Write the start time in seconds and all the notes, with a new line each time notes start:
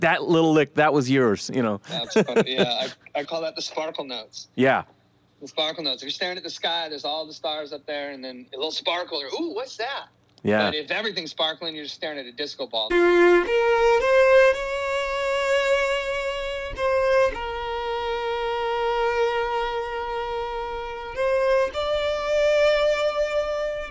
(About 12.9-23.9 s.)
12.90 F4
13.47 A#4
14.00 C5
14.53 C#5
16.76 C5
17.33 A#4
21.15 C5
21.73 D5